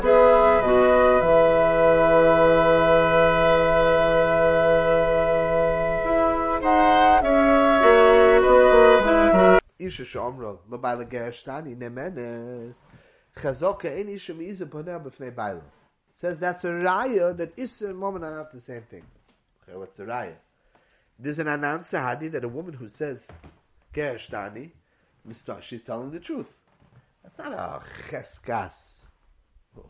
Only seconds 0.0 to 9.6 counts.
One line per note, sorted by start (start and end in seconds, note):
0.00 0.60 B3
0.00 0.62 G#4
0.00 6.61 B4
0.00 0.61 E5
0.61 1.21 B2
0.61 1.19 F#4
0.61 1.21 D#5
1.19 6.01 E3
1.19 7.79 G#4
1.19 6.61 E5
6.04 6.62 E4
6.61 7.22 D#4
6.61 7.21 C5
6.61 7.21 F#5
7.21 7.82 C#4
7.21 8.41 C#5
7.21 8.41 E5
7.79 8.42 A#3
7.79 9.00 F#4
8.41 8.70 B3
8.41 9.31 B4
8.41 9.02 D#5
8.70 8.99 A#3
8.99 9.29 G#3
8.99 9.34 E4
8.99 9.59 E5
9.32 9.59 F#3
9.32 9.59 F#4
9.32 9.59 A#4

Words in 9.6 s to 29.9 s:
isha shomra, lo baila nemenes, chazoka panel. Says that's a raya that Issa and Momen are not the same thing. Okay, what's the raya? There's an announcer hadi that a woman who says gerashtani, she's telling the truth. That's not a cheskas.